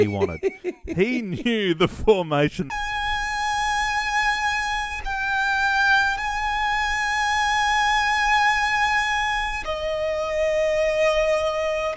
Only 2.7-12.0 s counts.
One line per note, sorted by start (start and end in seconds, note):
2.70 5.01 G#5
5.04 6.17 G5
6.17 9.63 G#5
9.64 11.95 D#5